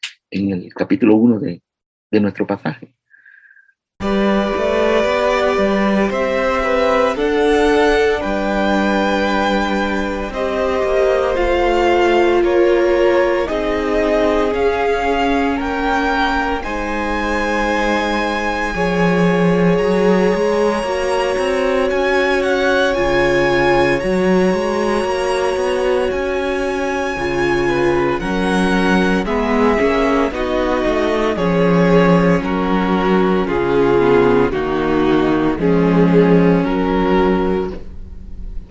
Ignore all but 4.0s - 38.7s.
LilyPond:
<<
  \new Staff \with { instrumentName = "violin" } { \time 4/4 \tempo 4 = 57 d''2 e''4 fis''4 | g''2 dis''4 f''4 | cis''4 dis''4 f''4 g''4 | gis''2. ais''4~ |
ais''4 gis''8 fis''8 gis''4 ais''4~ | ais''4 gis''2 fis''4 | e''4 dis''4 cis''4 ais'4 | gis'4 fis'4 gis'4 ais'4 | }
  \new Staff \with { instrumentName = "violin" } { \time 4/4 b'2 c''8 b'8 a'4 | b'2 c''2 | ais'4 gis'2 ais'4 | c''2 cis''2~ |
cis''1~ | cis''2~ cis''8 b'8 ais'4 | gis'4 fis'4 gis'4 fis'4 | f'4 dis'4 cis'2 | }
  \new Staff \with { instrumentName = "viola" } { \time 4/4 g'2. d'4~ | d'2 g'4 f'4~ | f'4 dis'4 cis'2 | dis'2 gis'2 |
fis'2 f'4 fis'4~ | fis'2 f'4 cis'4 | b8 cis'8 dis'4 cis'2~ | cis'8 b8 ais4 gis4 fis4 | }
  \new Staff \with { instrumentName = "cello" } { \time 4/4 g8 a8 b8 g8 c'4 d'4 | g2 c'8 ais8 a4 | ais4 c'4 cis'4 ais4 | gis2 f4 fis8 gis8 |
ais8 c'8 cis'4 cis4 fis8 gis8 | ais8 b8 cis'4 cis4 fis4 | gis8 ais8 b8 a8 f4 fis4 | cis4 dis4 f4 fis4 | }
>>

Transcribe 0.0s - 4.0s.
en, el capítulo 1 de, de, nuestro pasaje.